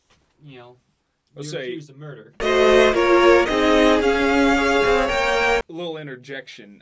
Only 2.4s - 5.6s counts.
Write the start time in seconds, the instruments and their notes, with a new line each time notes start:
2.40 cello A3, viola F#4, violin C5 D#5
2.93 cello A#3, viola F4, violin A#4 C#5
3.45 cello C4, viola D#4, violin G#4 D#5
4.00 cello C#4, viola C#4, violin F5
4.56 viola G#4, violin C#5
4.85 cello C4
5.08 cello A#3, viola A#4, violin G5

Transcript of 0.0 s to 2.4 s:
you know, we accused of murder.